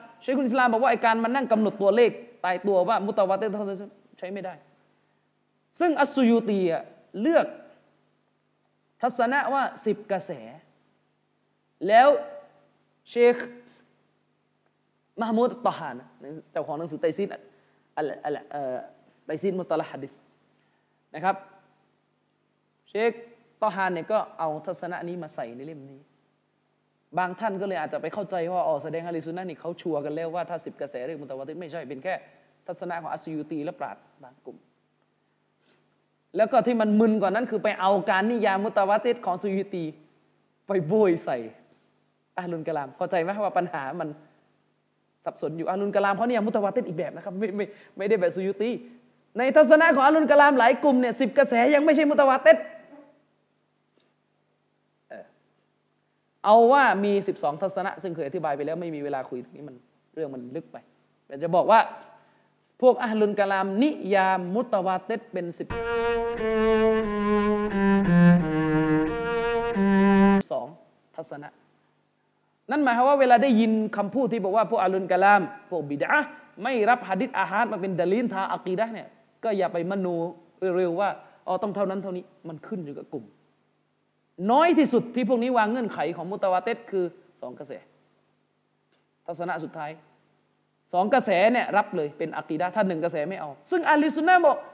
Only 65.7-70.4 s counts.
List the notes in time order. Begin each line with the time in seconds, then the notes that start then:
65.70 A#3
66.38 A3
67.03 G#3
67.71 G3
68.06 F3
68.40 D#3
69.07 A#3
69.74 G3